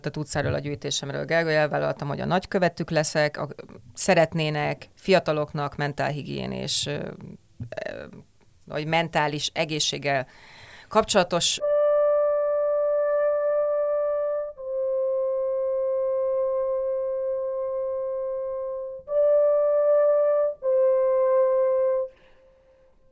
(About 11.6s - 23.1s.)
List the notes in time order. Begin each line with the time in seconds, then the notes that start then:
11.60 D5
14.56 C5
19.07 D5
20.61 C5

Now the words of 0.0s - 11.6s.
tudsz erről a gyűjtésemről. Gergely elvállaltam, hogy a nagykövetük leszek, a, szeretnének fiataloknak mentálhigién és vagy mentális egészséggel kapcsolatos